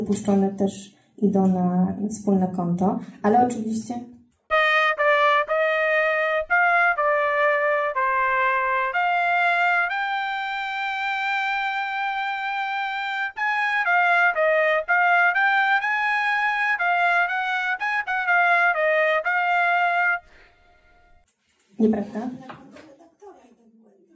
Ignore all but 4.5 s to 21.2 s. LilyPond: \new Staff \with { instrumentName = "trumpet" } { \time 4/4 \tempo 4 = 122 dis''4 d''4 dis''2 | f''4 d''2 c''4~ | c''4 f''2 g''4~ | g''1~ |
g''2 gis''4 f''4 | dis''4 f''4 g''4 gis''4~ | gis''4 f''4 fis''4 gis''8 fis''8 | f''4 dis''4 f''2 | }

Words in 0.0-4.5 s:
puszczone też idą na wspólne konto, ale oczywiście